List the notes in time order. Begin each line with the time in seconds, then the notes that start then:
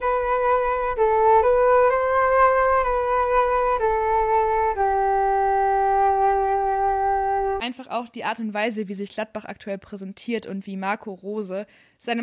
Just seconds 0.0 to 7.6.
0.00 B4
0.97 A4
1.42 B4
1.90 C5
2.83 B4
3.79 A4
4.75 G4